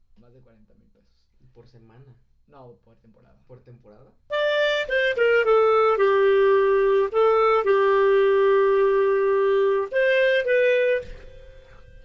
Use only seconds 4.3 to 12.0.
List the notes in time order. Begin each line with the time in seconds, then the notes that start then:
4.30 D5
4.88 C5
5.16 A#4
5.44 A4
5.97 G4
7.11 A4
7.64 G4
9.91 C5
10.45 B4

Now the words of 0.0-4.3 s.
más de 40 mil pesos. Por semana. No, por temporada. ¿Por temporada?